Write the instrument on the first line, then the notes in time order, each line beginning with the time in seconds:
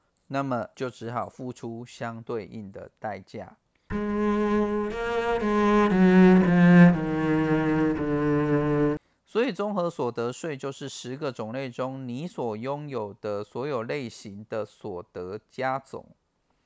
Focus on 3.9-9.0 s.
cello
3.91 G#3
4.91 A#3
5.40 G#3
5.91 F#3
6.46 F3
6.93 D#3
7.97 D3